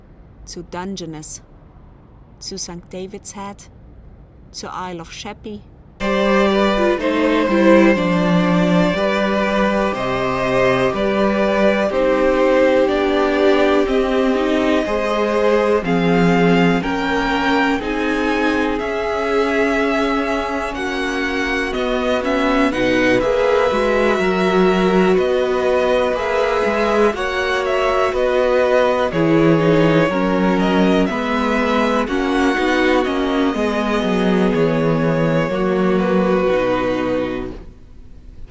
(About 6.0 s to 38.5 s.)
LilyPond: <<
  \new Staff \with { instrumentName = "violin" } { \time 4/4 \tempo 4 = 61 d''4 c''4 d''2 | dis''4 d''4 c''4 d''4 | dis''2 f''4 g''4 | gis''4 e''2 fis''4 |
dis''8 e''8 fis''8 e''2 dis''8~ | dis''8 e''4 fis''8 e''8 dis''4 cis''8~ | cis''4 dis''8 e''4 fis''4 dis''8~ | dis''4 cis''4. b'4. | }
  \new Staff \with { instrumentName = "violin" } { \time 4/4 c''8 b'8 c''2 b'4 | c''4 b'4 g'2~ | g'4 c''4 gis'4 ais'4 | gis'2. fis'4~ |
fis'4 b'4. ais'4 b'8~ | b'4. cis''4 b'4 gis'8~ | gis'8 ais'4 b'4 fis'4. | gis'2 fis'2 | }
  \new Staff \with { instrumentName = "viola" } { \time 4/4 g'8. f'16 dis'8 e'8 d'4 g'4~ | g'2 dis'4 d'4 | c'8 dis'8 gis'4 c'4 cis'4 | dis'4 cis'2. |
b8 cis'8 dis'8 gis'8 fis'2~ | fis'8 gis'4 fis'2 e'8 | dis'8 cis'4 b4 cis'8 dis'8 cis'8 | b2 ais4 dis'4 | }
  \new Staff \with { instrumentName = "cello" } { \time 4/4 g4 a8 g8 f4 g4 | c4 g4 c'4 b4 | c'4 gis4 f4 ais4 | c'4 cis'2 ais4 |
b4 b,8 ais8 gis8 fis4 b8~ | b8 ais8 gis8 ais4 b4 e8~ | e8 fis4 gis4 ais8 b8 ais8 | gis8 fis8 e4 fis4 b,4 | }
>>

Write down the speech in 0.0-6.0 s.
zu Dungeness, zu St. David's Head, zur Isle of Sheppey,